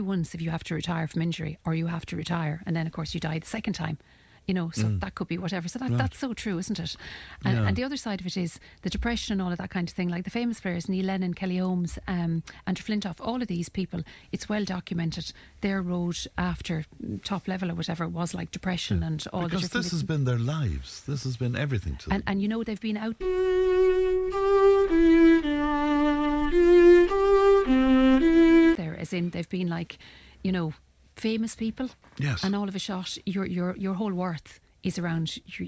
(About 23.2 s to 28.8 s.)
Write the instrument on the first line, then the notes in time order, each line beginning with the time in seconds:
viola
23.20 F#4
24.31 G4
24.89 E4
25.42 D4
26.51 F4
27.09 G4
27.65 C4
28.20 E4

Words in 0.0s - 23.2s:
once if you have to retire from injury, or you have to retire, and then of course you die the second time. You know, so Mm. that could be whatever. So that, Right. that's so true, isn't it? And, Yeah. and the other side of it is the depression and all of that kind of thing. Like the famous players, Neil Lennon, Kelly Holmes, um, Andrew Flintoff, all of these people, it's well documented. Their road after top level or whatever was like depression and all the because this has been their lives. This has been everything to them. and and you know they've been out